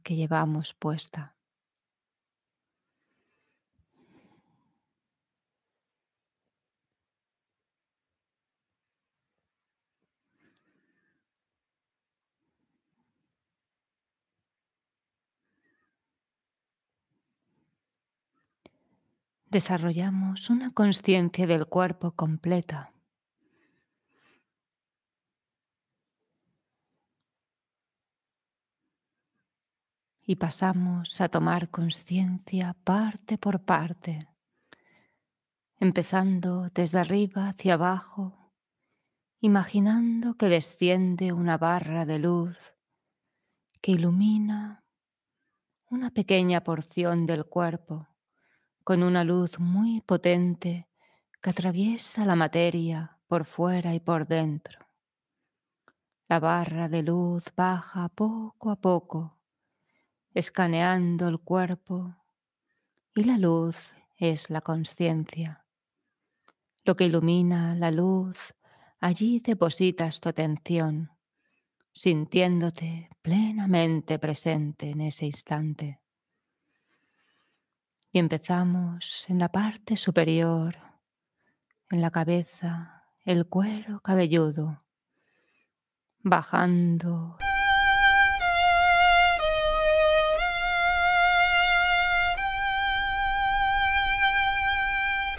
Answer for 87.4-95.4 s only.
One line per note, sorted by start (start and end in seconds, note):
87.40 88.39 G5
88.39 89.39 F5
89.39 90.38 D#5
90.38 92.36 F5
92.36 95.36 G5